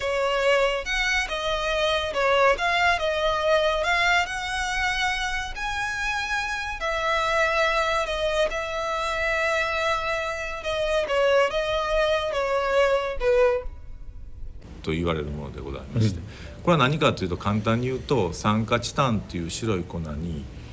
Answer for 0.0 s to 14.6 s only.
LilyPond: \new Staff \with { instrumentName = "violin" } { \time 4/4 \tempo 4 = 141 cis''2 fis''4 dis''4~ | dis''4 cis''4 f''4 dis''4~ | dis''4 f''4 fis''2~ | fis''4 gis''2. |
e''2. dis''4 | e''1~ | e''4 dis''4 cis''4 dis''4~ | dis''4 cis''2 b'4 | }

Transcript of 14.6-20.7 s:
と言われるものでございまして、うん、これは何かというと簡単に言うと酸化チタンという白い粉に